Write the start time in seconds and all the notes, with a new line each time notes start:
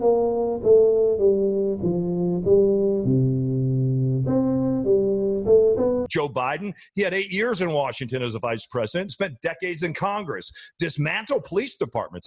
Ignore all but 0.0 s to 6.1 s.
0.00 A#3
0.63 A3
1.18 G3
1.82 F3
2.44 G3
3.04 C3
4.26 C4
4.84 G3
5.45 A3
5.77 B3